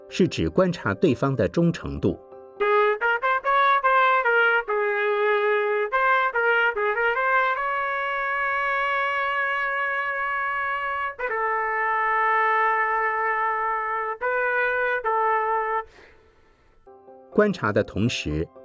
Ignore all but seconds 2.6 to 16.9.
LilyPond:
\new Staff \with { instrumentName = "trumpet" } { \time 4/4 \tempo 4 = 145 gis'4 ais'8 c''8 cis''4 c''4 | ais'4 gis'2. | c''4 ais'4 gis'8 ais'8 c''4 | cis''1~ |
cis''1~ | cis''8. b'16 a'2.~ | a'1 | b'2 a'2 | }